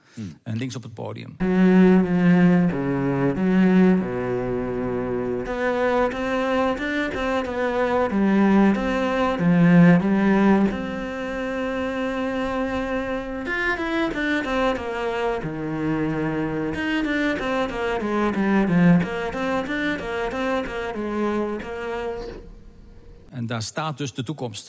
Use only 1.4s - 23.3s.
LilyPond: \new Staff \with { instrumentName = "cello" } { \time 4/4 \tempo 4 = 92 fis4 f4 cis4 fis4 | b,2~ b,16 b4 c'8.~ | c'16 d'8 c'8 b4 g4 c'8.~ | c'16 f4 g4 c'4.~ c'16~ |
c'2~ c'8 f'8 e'8 d'8 | c'8 ais4 dis2 dis'8 | d'8 c'8 ais8 gis8 g8 f8 ais8 c'8 | d'8 ais8 c'8 ais8 gis4 ais4 | }